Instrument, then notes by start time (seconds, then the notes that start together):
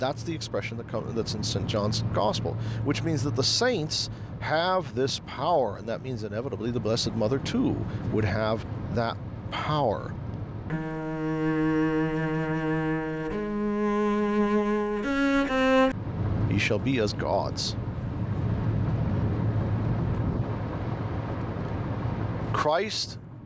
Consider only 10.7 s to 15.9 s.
cello
10.70 D#3
13.31 G#3
15.04 C#4
15.47 C4